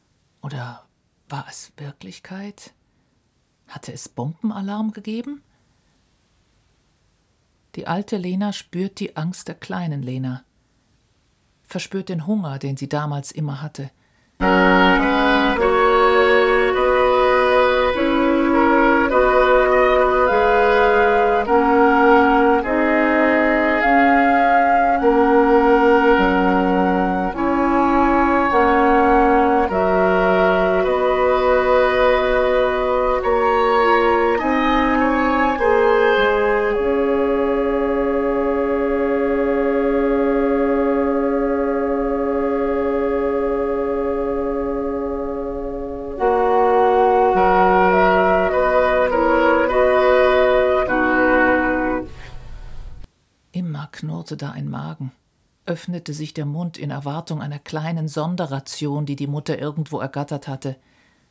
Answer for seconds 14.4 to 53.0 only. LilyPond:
<<
  \new Staff \with { instrumentName = "flute" } { \time 4/4 \tempo 4 = 51 fis''4 cis''4 dis''4 cis''4 | dis''4 f''4 fis''4 dis''4 | f''4 fis''2 gis''4 | fis''4 e''4 dis''2 |
ais''4 gis''2 f''4~ | f''1~ | f''2. fis''4~ | fis''8 e''8 dis''8 cis''8 dis''4 b'4 | }
  \new Staff \with { instrumentName = "oboe" } { \time 4/4 ais'8 b'8 cis''4 b'4. ais'8 | b'8 dis''16 b'4~ b'16 ais'4 gis'4~ | gis'4 ais'2 cis''4~ | cis''4 ais'4 b'2 |
cis''4 dis''8 cis''8 c''4 cis''4~ | cis''1~ | cis''1 | ais'4 b'8 ais'8 b'4 fis'4 | }
  \new Staff \with { instrumentName = "clarinet" } { \time 4/4 cis'4 fis'2 e'4 | fis'4 gis'4 cis'4 dis'4 | cis'2. e'4 | cis'4 fis'2.~ |
fis'8 f'8 dis'4 gis'2~ | gis'1~ | gis'2. fis'4~ | fis'4. e'8 fis'4 dis'4 | }
  \new Staff \with { instrumentName = "bassoon" } { \time 4/4 fis8 gis8 ais4 b4 cis'4 | b4 gis4 ais4 c'4 | cis'4 ais4 fis4 cis'4 | ais4 fis4 b2 |
ais4 c'4 ais8 gis8 cis'4~ | cis'1~ | cis'2. ais4 | fis4 b2 b,4 | }
>>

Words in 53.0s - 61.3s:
Immer knurrte da ein Magen öffnete sich der Mund in Erwartung einer kleinen Sonderration, die die Mutter irgendwo ergattert hatte.